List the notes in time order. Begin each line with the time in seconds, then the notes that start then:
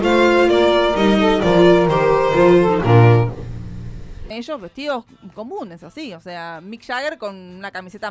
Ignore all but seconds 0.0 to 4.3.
0.00 A3 F4 C5 F5
0.46 A#3 A#4 D5
0.94 G3 D#4 D#5
1.18 A4
1.41 F3 F4 A#4 D5
1.87 D#3 G4 C5
2.33 F3 F4
2.58 A4
2.69 D#4
2.81 A#2 D4 F4 A#4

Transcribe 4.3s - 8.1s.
ellos, vestidos comunes, así. O sea, Mick Jagger con una camiseta